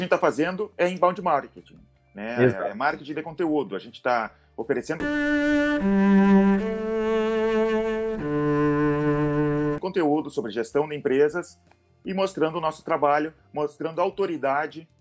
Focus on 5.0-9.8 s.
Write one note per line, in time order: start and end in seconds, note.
5.00 5.80 D4
5.80 6.59 G3
6.59 8.18 A3
8.18 9.78 D3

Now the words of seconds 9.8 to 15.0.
conteúdo sobre gestão de empresas e mostrando o nosso trabalho, mostrando autoridade.